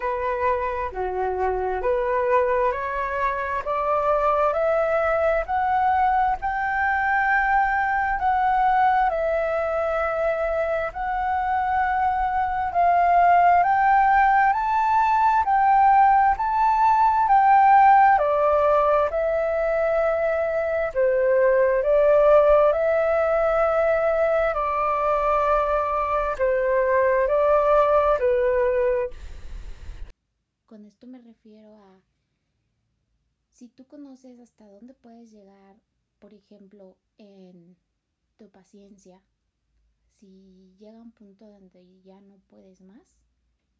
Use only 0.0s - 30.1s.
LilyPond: \new Staff \with { instrumentName = "flute" } { \time 4/4 \tempo 4 = 66 b'4 fis'4 b'4 cis''4 | d''4 e''4 fis''4 g''4~ | g''4 fis''4 e''2 | fis''2 f''4 g''4 |
a''4 g''4 a''4 g''4 | d''4 e''2 c''4 | d''4 e''2 d''4~ | d''4 c''4 d''4 b'4 | }